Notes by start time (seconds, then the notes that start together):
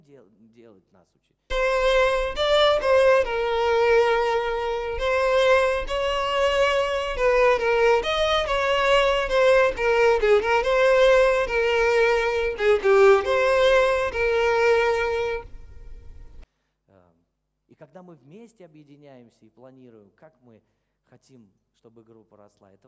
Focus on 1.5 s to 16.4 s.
1.50 C5
2.36 D5
2.81 C5
3.24 A#4
4.98 C5
5.87 C#5
7.17 B4
7.58 A#4
8.03 D#5
8.46 C#5
9.28 C5
9.76 A#4
10.20 G#4
10.42 A#4
10.63 C5
11.47 A#4
12.58 G#4
12.82 G4
13.24 C5
14.12 A#4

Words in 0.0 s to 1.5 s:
дел- делать нас.